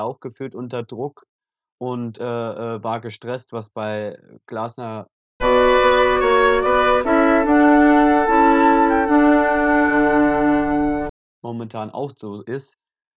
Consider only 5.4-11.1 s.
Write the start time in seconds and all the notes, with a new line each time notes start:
5.40 B2 F#4 B4 D5
5.81 B3
6.20 A#3 C#5
6.61 B3 B4 D5
7.04 C#4 E4 A4 E5
7.43 D4 F#5
8.26 C#4 E4 A5
8.89 G5
9.06 D4 F#5
9.88 D3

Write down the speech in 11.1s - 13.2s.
momentan auch so ist.